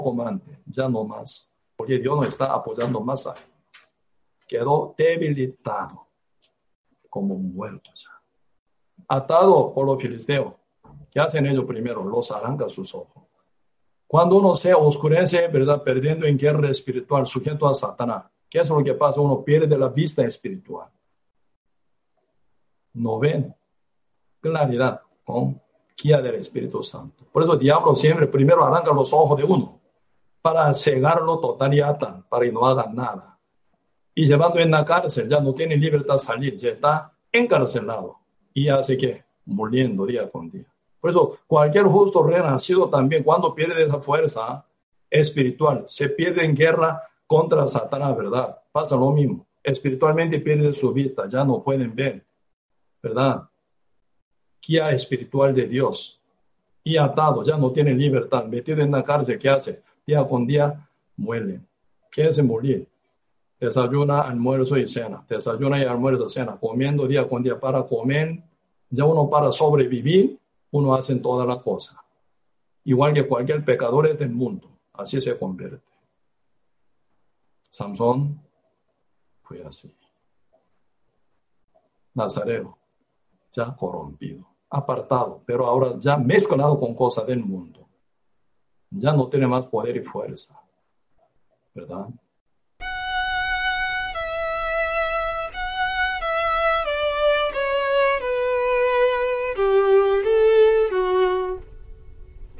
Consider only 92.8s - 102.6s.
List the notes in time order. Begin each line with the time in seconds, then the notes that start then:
92.80 F#5
94.14 E5
95.53 F#5
96.21 E5
96.84 D5
97.53 C#5
98.20 B4
99.55 G4
100.23 A4
100.90 F#4